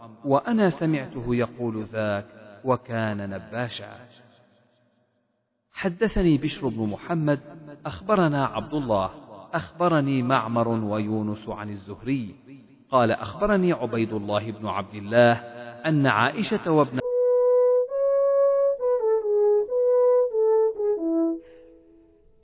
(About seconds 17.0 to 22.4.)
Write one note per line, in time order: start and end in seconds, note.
17.00 17.88 B4
17.88 18.76 C#5
18.79 18.99 B4
18.99 19.21 A4
19.21 19.65 G#4
19.68 20.30 B4
20.30 20.74 A4
20.75 20.96 G#4
20.96 21.41 E4